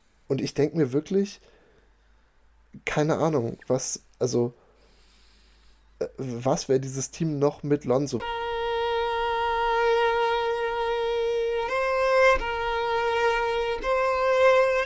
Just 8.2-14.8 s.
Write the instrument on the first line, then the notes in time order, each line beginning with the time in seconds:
violin
8.20 A#4
11.69 C5
12.39 A#4
13.82 C5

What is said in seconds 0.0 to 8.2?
Und ich denke mir wirklich, keine Ahnung, was, also was wäre dieses Team noch mit Lonzo?